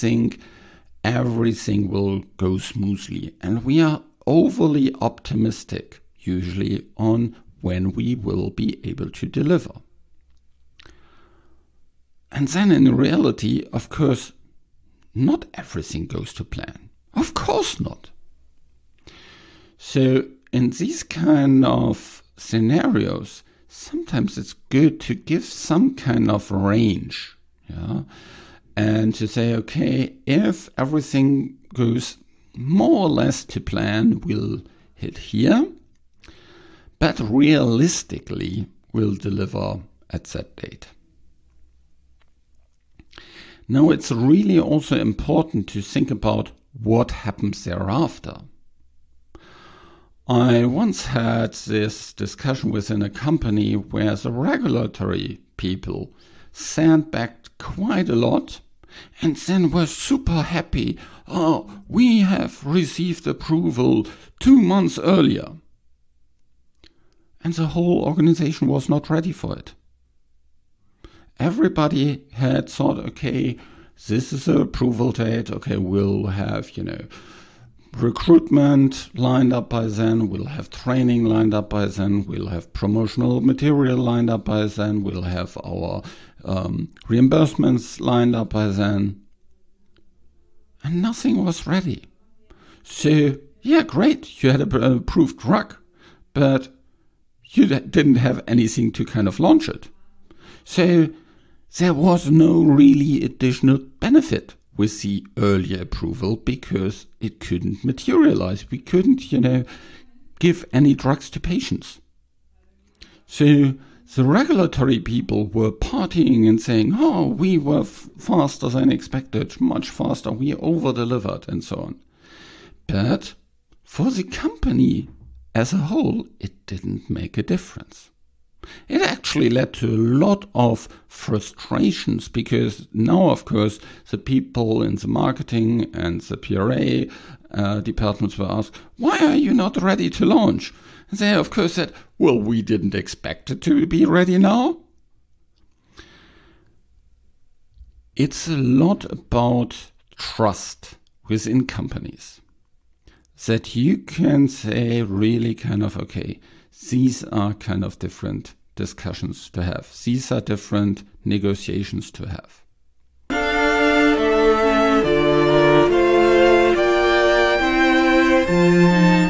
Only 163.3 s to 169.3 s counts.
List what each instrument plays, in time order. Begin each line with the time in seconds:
163.30 viola D4, cello D4, violin A4 F5
164.16 cello A3, violin E5
164.62 viola C#4
165.03 cello D3, viola F4, violin D5
165.46 violin A#4
165.88 cello A3, violin C5 F5
166.74 cello A#3, violin D5 G5
167.59 cello C4, viola E4, violin C5
168.46 cello F3, viola F4, violin A5
168.90 viola D#4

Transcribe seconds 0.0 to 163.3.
think everything will go smoothly, and we are overly optimistic usually on when we will be able to deliver. And then in reality, of course, not everything goes to plan. Of course not. So in these kind of scenarios, sometimes it's good to give some kind of range, yeah, and to say, okay, if everything goes more or less to plan, we'll hit here, but realistically, we'll deliver at that date. Now, it's really also important to think about what happens thereafter. I once had this discussion within a company where the regulatory people sandbagged quite a lot and then were super happy. Oh, we have received approval two months earlier. And the whole organization was not ready for it everybody had thought, okay, this is the approval date. Okay, we'll have, you know, recruitment lined up by then. We'll have training lined up by then. We'll have promotional material lined up by then. We'll have our um, reimbursements lined up by then. And nothing was ready. So, yeah, great. You had an approved drug, but you didn't have anything to kind of launch it. So there was no really additional benefit with the earlier approval because it couldn't materialize. We couldn't, you know, give any drugs to patients. So the regulatory people were partying and saying, oh, we were faster than expected, much faster, we over delivered, and so on. But for the company as a whole, it didn't make a difference. It actually led to a lot of frustrations because now, of course, the people in the marketing and the PRA uh, departments were asked, Why are you not ready to launch? And they, of course, said, Well, we didn't expect it to be ready now. It's a lot about trust within companies that you can say, really, kind of, okay these are kind of different discussions to have. These are different negotiations to have.